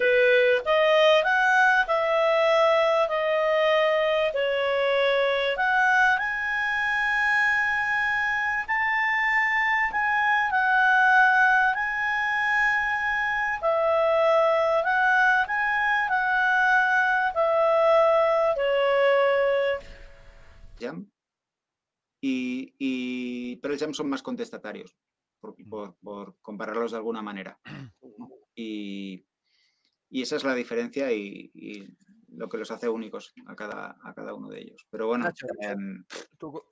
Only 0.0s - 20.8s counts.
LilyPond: \new Staff \with { instrumentName = "clarinet" } { \time 4/4 \tempo 4 = 97 b'4 dis''4 fis''4 e''4~ | e''4 dis''2 cis''4~ | cis''4 fis''4 gis''2~ | gis''2 a''2 |
gis''4 fis''2 gis''4~ | gis''2 e''2 | fis''4 gis''4 fis''2 | e''2 cis''2 | }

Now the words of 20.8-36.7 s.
Jam y, y Pearl Jam son más contestatarios, por, mm. compararlos de alguna manera. Y, esa es la diferencia y, lo que los hace únicos a cada, a cada uno de ellos. Pero bueno, em, tu,